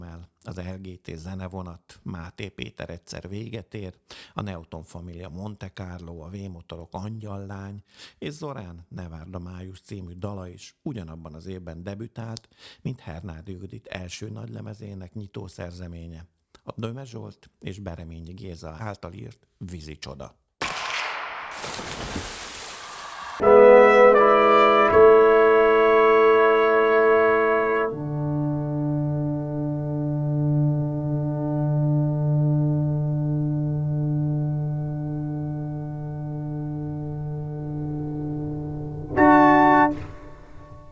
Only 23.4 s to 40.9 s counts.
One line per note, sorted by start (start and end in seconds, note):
23.40 24.90 G#3
23.40 24.16 B3
23.40 24.91 B4
23.40 24.14 E5
24.14 27.89 E4
24.14 24.89 D5
24.91 27.91 A3
24.91 39.91 A4
24.91 27.90 C#5
27.89 39.16 D3
27.89 39.14 D4
27.89 39.15 F#5
39.15 39.91 D4
39.15 39.90 F#4
39.15 39.91 A5